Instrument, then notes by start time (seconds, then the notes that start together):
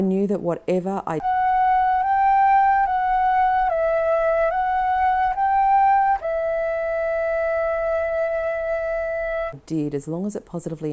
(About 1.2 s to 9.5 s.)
flute
1.20 F#5
2.03 G5
2.86 F#5
3.69 E5
4.50 F#5
5.35 G5
6.21 E5